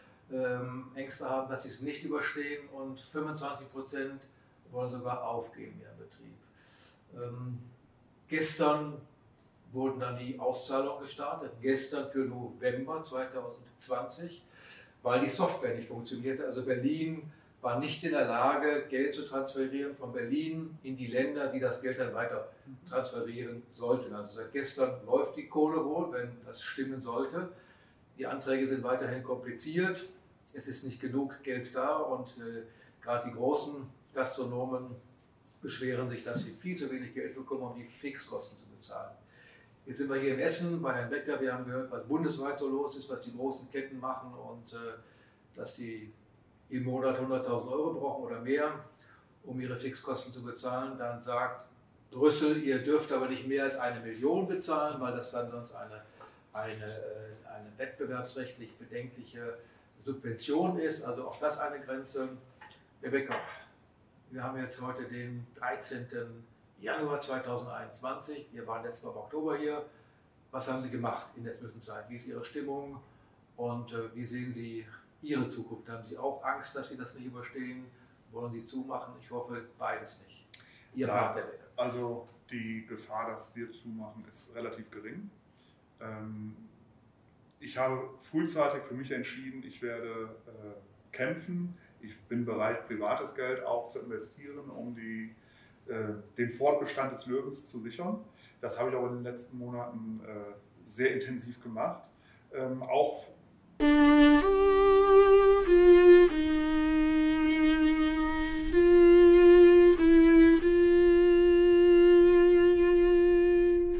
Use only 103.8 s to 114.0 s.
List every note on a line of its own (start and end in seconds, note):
103.80 104.41 D4
104.41 105.65 G4
105.66 106.28 F4
106.30 108.72 D#4
108.72 109.96 F4
109.98 110.60 E4
110.62 114.00 F4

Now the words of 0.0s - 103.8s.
ähm, Ängste haben, dass sie es nicht überstehen und 25 Prozent wollen sogar aufgeben in ihrem Betrieb. Ähm, gestern wurden dann die Auszahlungen gestartet, gestern für November 2020, weil die Software nicht funktionierte. Also Berlin war nicht in der Lage, Geld zu transferieren von Berlin in die Länder, die das Geld dann weiter transferieren sollten. Also seit gestern läuft die Kohle wohl, wenn das stimmen sollte. Die Anträge sind weiterhin kompliziert. Es ist nicht genug Geld da und äh, gerade die großen Gastronomen beschweren sich, dass sie viel zu wenig Geld bekommen, um die Fixkosten zu bezahlen. Jetzt sind wir hier in Essen bei Herrn Becker. Wir haben gehört, was bundesweit so los ist, was die großen Ketten machen und äh, dass die im Monat 100.000 Euro brauchen oder mehr, um ihre Fixkosten zu bezahlen. Dann sagt Brüssel, ihr dürft aber nicht mehr als eine Million bezahlen, weil das dann sonst eine, eine, äh, eine wettbewerbsrechtlich bedenkliche Subvention ist. Also auch das eine Grenze. Becker, wir haben jetzt heute den 13. Januar 2021. Wir waren letztes Mal im Oktober hier. Was haben Sie gemacht in der Zwischenzeit? Wie ist Ihre Stimmung und äh, wie sehen Sie Ihre Zukunft? Haben Sie auch Angst, dass Sie das nicht überstehen? Wollen Sie zumachen? Ich hoffe, beides nicht. Ihr ja, Part der Welt. Also die Gefahr, dass wir zumachen, ist relativ gering. Ähm, ich habe frühzeitig für mich entschieden, ich werde äh, kämpfen. Ich bin bereit, privates Geld auch zu investieren, um die, äh, den Fortbestand des Löwens zu sichern. Das habe ich auch in den letzten Monaten äh, sehr intensiv gemacht. Ähm, auch